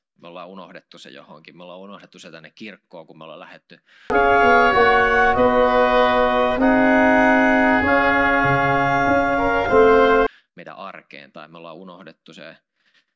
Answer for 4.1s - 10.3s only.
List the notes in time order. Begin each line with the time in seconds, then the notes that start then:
4.10 C#4 G#4 C#5 F5
4.42 B3
4.72 A#3 F#4 F#5
5.34 B3 B4 D#5
6.57 C4 D#4 G#4 F#5
7.82 C#4 F5
8.43 C#3
9.06 C#4
9.37 A#4
9.68 A3 C4 C5